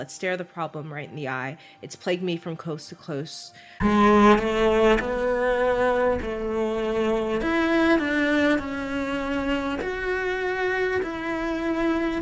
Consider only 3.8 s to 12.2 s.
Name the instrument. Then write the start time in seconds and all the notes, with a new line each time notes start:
cello
3.81 G#3
4.38 A3
4.99 B3
6.21 A3
7.41 E4
7.98 D4
8.58 C#4
9.81 F#4
11.02 E4